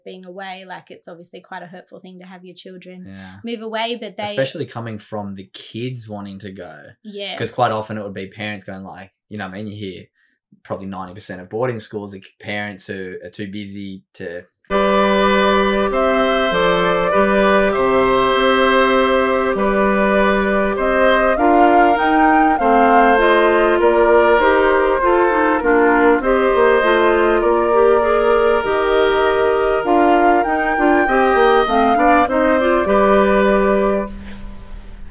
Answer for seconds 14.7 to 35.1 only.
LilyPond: <<
  \new Staff \with { instrumentName = "flute" } { \time 4/4 \tempo 4 = 99 d''2 e''4 d''4~ | d''4 e''2. | d''2 dis''4 f''4 | g''4 f''4 dis''4 d''4 |
c''2 ais'4 dis''4~ | dis''4 d''2 dis''4~ | dis''4 f''4 g''2 | f''4 dis''8 d''2~ d''8 | }
  \new Staff \with { instrumentName = "oboe" } { \time 4/4 b'2 c''2 | b'4 c''2. | b'2 c''4 ais'4~ | ais'4 c''2 ais'4~ |
ais'4 a'4 f'4 c''4~ | c''4 ais'2.~ | ais'2. dis''4~ | dis''8 d''8 c''4 b'2 | }
  \new Staff \with { instrumentName = "clarinet" } { \time 4/4 g'2. a'4 | g'1~ | g'2. f'4 | dis'4 c'4 f'2 |
g'4 f'8 dis'8 d'4 g'4 | f'4. g'8 gis'4 g'4~ | g'4 f'4 dis'8 f'8 g'4 | c'8 d'8 dis'8 f'8 g'2 | }
  \new Staff \with { instrumentName = "bassoon" } { \time 4/4 g2 c'4 f4 | g4 c4 c'2 | g2 c'4 d'4 | dis'4 a2 ais4 |
dis'4 f'4 ais4 c'8 ais8 | a4 ais2 dis4~ | dis4 d'4 dis'8 d'8 c'8 ais8 | a8 b8 c'4 g2 | }
>>